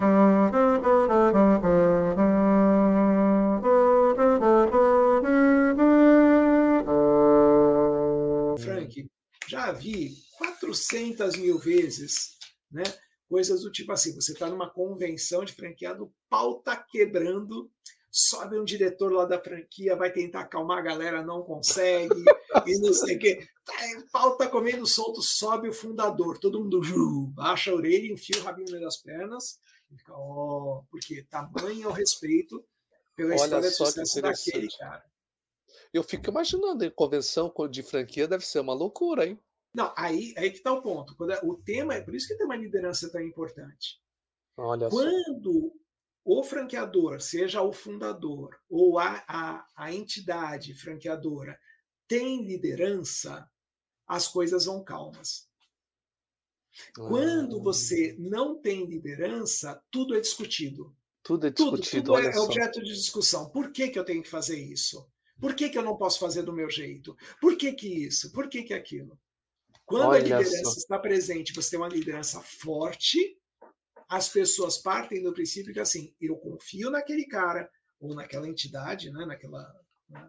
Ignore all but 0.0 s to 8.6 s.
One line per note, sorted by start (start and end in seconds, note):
0.00 0.51 G3
0.51 0.78 C4
0.83 1.08 B3
1.08 1.32 A3
1.32 1.59 G3
1.62 2.15 F3
2.15 3.61 G3
3.61 4.15 B3
4.16 4.39 C4
4.39 4.66 A3
4.70 5.21 B3
5.21 5.75 C#4
5.76 6.83 D4
6.85 8.57 D3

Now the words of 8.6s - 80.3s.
Frank, já vi 400 mil vezes né, coisas do tipo assim: você está numa convenção de franqueado, o pau tá quebrando, sobe um diretor lá da franquia, vai tentar acalmar a galera, não consegue, e não sei o quê. Tá, o pau tá comendo solto, sobe o fundador, todo mundo baixa a orelha, enfia o rabinho das pernas, e fica, ó, oh, porque tamanho é o respeito pela Olha história de sucesso daquele cara. Eu fico imaginando, convenção de franquia deve ser uma loucura, hein? Não, aí, aí que está o ponto. Quando é, o tema é por isso que tem uma liderança tão importante. Olha Quando só. O franqueador, seja o fundador ou a, a, a entidade franqueadora, tem liderança, as coisas vão calmas. Quando ah. você não tem liderança, tudo é discutido. Tudo é discutido. Tudo, tudo é objeto de discussão. Por que, que eu tenho que fazer isso? Por que, que eu não posso fazer do meu jeito? Por que, que isso? Por que, que aquilo? Quando Olha a liderança só. está presente, você tem uma liderança forte, as pessoas partem do princípio que assim, eu confio naquele cara, ou naquela entidade, né, naquela.